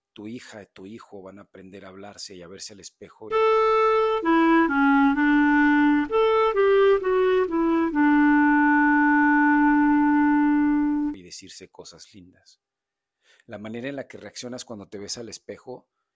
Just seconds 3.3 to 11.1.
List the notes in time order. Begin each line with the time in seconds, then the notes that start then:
3.30 A4
4.22 E4
4.68 C#4
5.14 D4
6.09 A4
6.53 G4
7.00 F#4
7.47 E4
7.92 D4